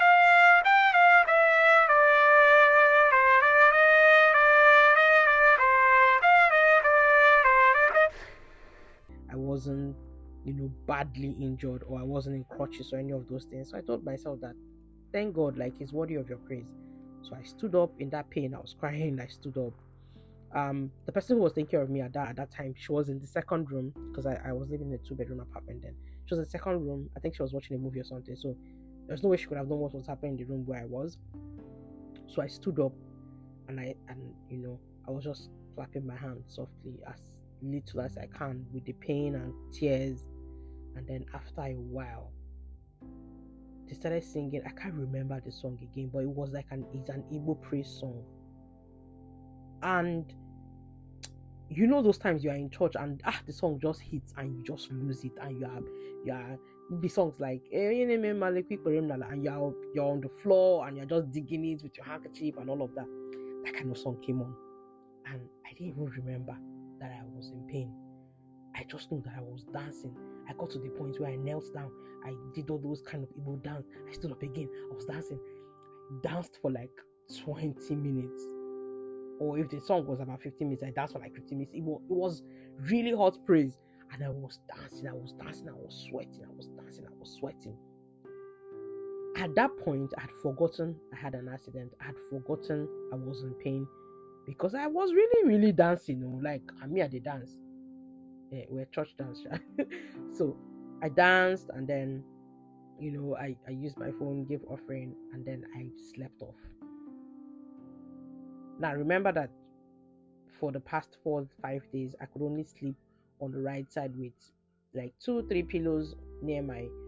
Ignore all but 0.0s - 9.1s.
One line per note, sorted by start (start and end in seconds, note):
0.00 0.62 F5
0.64 0.93 G5
0.93 1.24 F5
1.27 1.88 E5
1.88 3.12 D5
3.12 3.41 C5
3.41 3.71 D5
3.71 4.33 D#5
4.33 4.95 D5
4.95 5.26 D#5
5.26 5.57 D5
5.58 6.20 C5
6.22 6.50 F5
6.50 6.81 D#5
6.83 7.44 D5
7.44 7.74 C5
7.74 7.89 D5
7.93 8.09 D#5